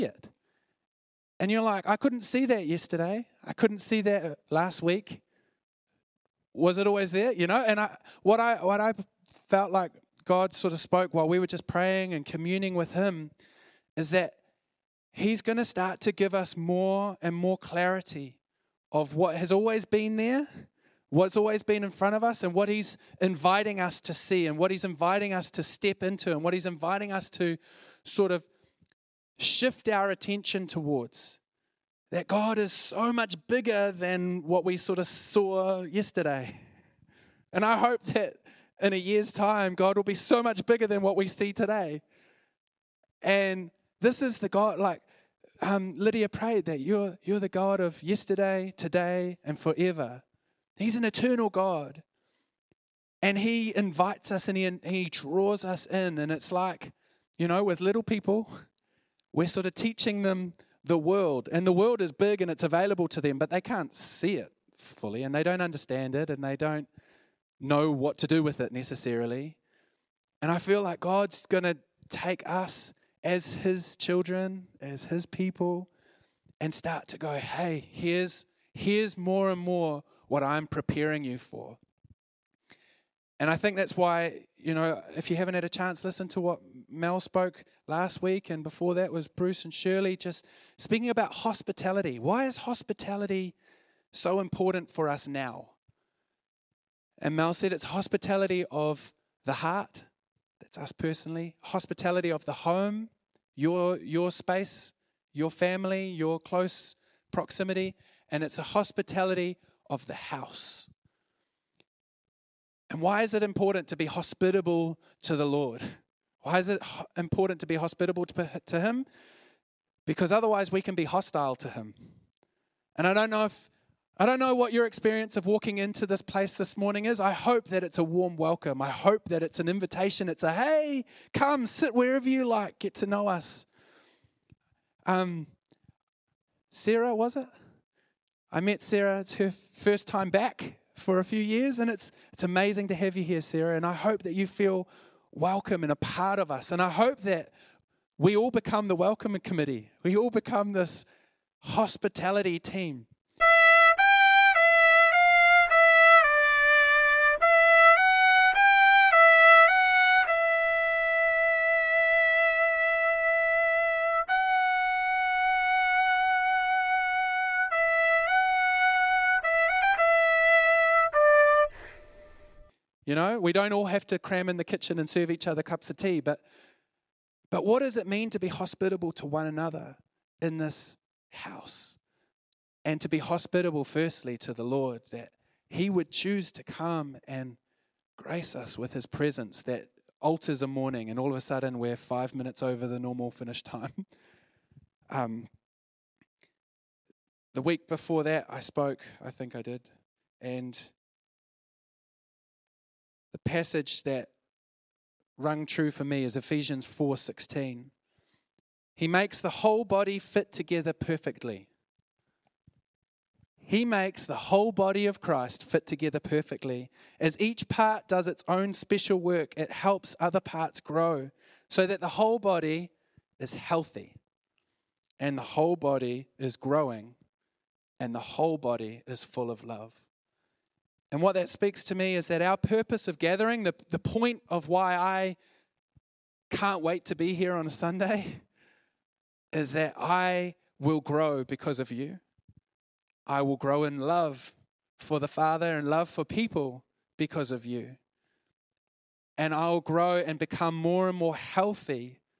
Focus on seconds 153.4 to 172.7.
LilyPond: \new Staff \with { instrumentName = "trumpet" } { \time 4/4 \tempo 4 = 105 e''4 g''4 e''4 f''4 | e''4 d''2 e''4 | fis''4 g''4 e''4 fis''4 | e''1~ |
e''2. fis''4~ | fis''1~ | fis''4 e''4 fis''2 | e''8 fis''16 g''16 e''2 d''4 | }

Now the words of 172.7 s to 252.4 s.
You know, we don't all have to cram in the kitchen and serve each other cups of tea, but but what does it mean to be hospitable to one another in this house? And to be hospitable firstly to the Lord that he would choose to come and grace us with his presence that alters a morning, and all of a sudden we're five minutes over the normal finish time. um, the week before that, I spoke, I think I did, and the passage that rung true for me is Ephesians 4:16. He makes the whole body fit together perfectly. He makes the whole body of Christ fit together perfectly. As each part does its own special work, it helps other parts grow so that the whole body is healthy and the whole body is growing and the whole body is full of love. And what that speaks to me is that our purpose of gathering, the, the point of why I can't wait to be here on a Sunday, is that I will grow because of you. I will grow in love for the Father and love for people because of you. And I'll grow and become more and more healthy